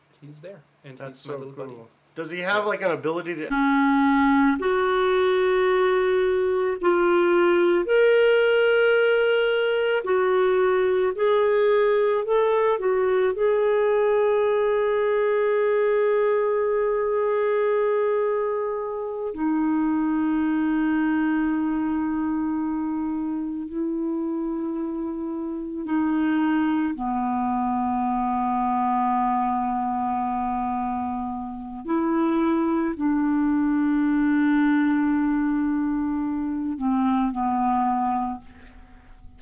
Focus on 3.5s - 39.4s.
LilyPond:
\new Staff \with { instrumentName = "clarinet" } { \time 4/4 \tempo 4 = 55 cis'4 fis'2 f'4 | ais'2 fis'4 gis'4 | a'8 fis'8 gis'2.~ | gis'2~ gis'8 dis'4.~ |
dis'2~ dis'8 e'4.~ | e'8 dis'4 b2~ b8~ | b2 e'4 d'4~ | d'2~ d'8 c'8 b4 | }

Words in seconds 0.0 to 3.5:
he's there and That's he's my so little cool. buddy Does he have like an ability to?